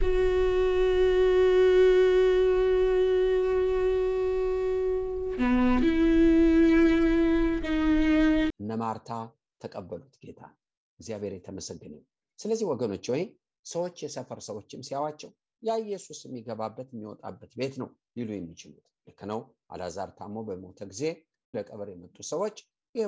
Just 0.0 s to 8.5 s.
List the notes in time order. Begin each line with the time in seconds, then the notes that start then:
0.01 F#4
5.38 B3
5.82 E4
7.62 D#4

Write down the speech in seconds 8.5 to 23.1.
እነ ማርታ ተቀበሉት ጌታ። እግዚአብሔር የተመሰገነ ስለዚህ ወገኖች ወይ ሰዎች የሰፈር ሰዎችም ሲያዋቸው ያ ኢየሱስ የሚገባበት የሚወጣበት ቤት ነው ሊሉ የሚችሉት። ልክ ነው። አላዛር ታሞ በሞተ ጊዜ ለቀበር የመጡ ሰዎች ይህ